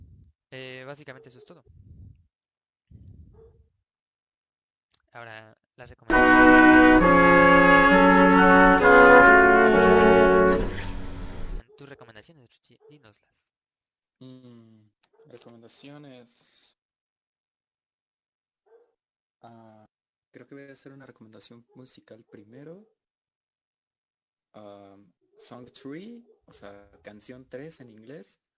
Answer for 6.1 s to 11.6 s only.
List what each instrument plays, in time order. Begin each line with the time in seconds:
6.10 bassoon B2, cello D#4, oboe F#4, trumpet B4
6.99 bassoon F3, cello C#4, oboe G#4, trumpet C#5
7.89 bassoon F#3, trumpet A4
8.36 oboe F#4
8.79 bassoon C#3, cello B3, oboe F4, trumpet G#4
9.24 cello A3, trumpet F#4
9.70 bassoon F#2, oboe C#4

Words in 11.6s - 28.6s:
tus recomendaciones, Richie, dínoslas. Mm, recomendaciones. Ah, creo que voy a hacer una recomendación musical primero. Um, Song 3, o sea, canción 3 en inglés,